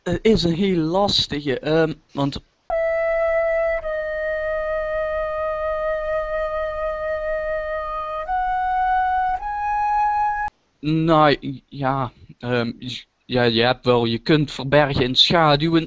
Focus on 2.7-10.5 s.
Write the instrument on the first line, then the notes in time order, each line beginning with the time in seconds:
flute
2.70 E5
3.81 D#5
8.26 F#5
9.39 G#5